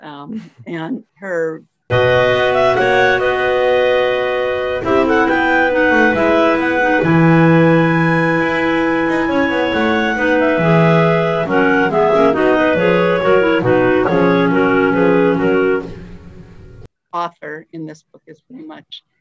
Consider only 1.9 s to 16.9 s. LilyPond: <<
  \new Staff \with { instrumentName = "clarinet" } { \time 4/4 \tempo 4 = 138 dis''4. e''8 fis''4 dis''4~ | dis''2~ dis''8. e''8 fis''8 g''16~ | g''8. fis''4 e''4 fis''4 gis''16~ | gis''1~ |
gis''2 fis''4. e''8~ | e''2 fis''4 e''4 | dis''4 cis''2 b'4 | cis''4 ais'4 b'4 ais'4 | }
  \new Staff \with { instrumentName = "clarinet" } { \time 4/4 b'2 cis''4 b'4~ | b'2~ b'8. g'8 a'8 b'16~ | b'1~ | b'1~ |
b'4 cis''2 b'4~ | b'2 ais'4 gis'4 | fis'8 b'4. ais'4 fis'4 | gis'4 fis'4 gis'4 fis'4 | }
  \new Staff \with { instrumentName = "clarinet" } { \time 4/4 fis'1~ | fis'2~ fis'8. e'4~ e'16~ | e'8. dis'4 e'4. dis'8 e'16~ | e'1~ |
e'2. dis'4 | gis'2 cis'4 b8 cis'8 | dis'4 gis'4 fis'8 e'8 dis'4 | cis'1 | }
  \new Staff \with { instrumentName = "double bass" } { \time 4/4 b,4 b4 ais4 b4~ | b2~ b8. c'4 b16~ | b4~ b16 a8 gis4 b4 e16~ | e2. e'4~ |
e'8 dis'8 cis'8 b8 a4 b4 | e2 fis4 gis8 ais8 | b4 f4 fis4 b,4 | f4 fis4 f4 fis4 | }
>>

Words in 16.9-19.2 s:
author in this book is pretty much